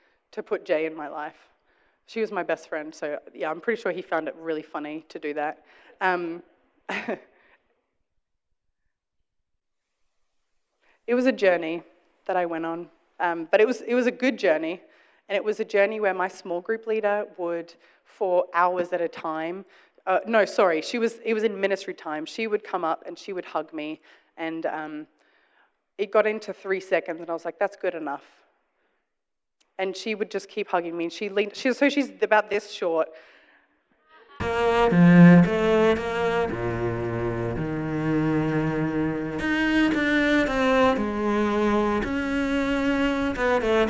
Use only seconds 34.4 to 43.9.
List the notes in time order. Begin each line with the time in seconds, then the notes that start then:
34.40 A#3
34.91 F3
35.45 A3
35.96 A#3
36.51 A#2
37.56 D#3
39.39 D#4
39.94 D4
40.47 C4
40.96 G#3
42.03 C#4
43.35 B3
43.61 A3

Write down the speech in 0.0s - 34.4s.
to put Jay in my life. She was my best friend, so yeah, I'm pretty sure he found it really funny to do that. Um, it was a journey that I went on, um, but it was, it was a good journey. And it was a journey where my small group leader would, for hours at a time, uh, no, sorry, she was, it was in ministry time. She would come up and she would hug me. And um, it got into three seconds, and I was like, that's good enough and she would just keep hugging me. And she leaned, she, so she's about this short.